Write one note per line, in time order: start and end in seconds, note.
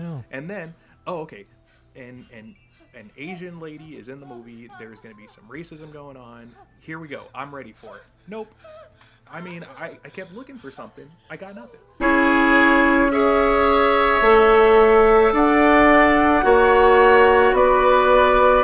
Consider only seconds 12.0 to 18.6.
12.00 14.21 C#4
12.00 13.10 E4
12.00 13.12 G#4
12.00 13.11 C#5
13.11 14.22 G#4
13.11 15.33 C#5
13.11 15.33 E5
14.21 15.32 A3
14.21 16.42 A4
15.32 16.43 D4
15.32 16.44 D5
15.32 17.55 F#5
16.42 17.52 A#3
16.42 18.64 F#4
16.42 17.55 C#5
17.52 18.63 B3
17.52 18.64 B4
17.52 18.64 D5